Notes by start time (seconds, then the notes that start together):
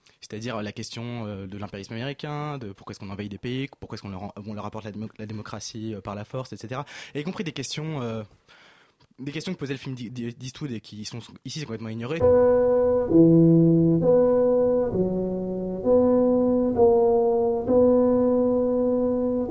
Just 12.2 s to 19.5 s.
12.20 B3
13.10 E3
14.01 B3
14.92 F#3
15.83 B3
16.75 A#3
17.67 B3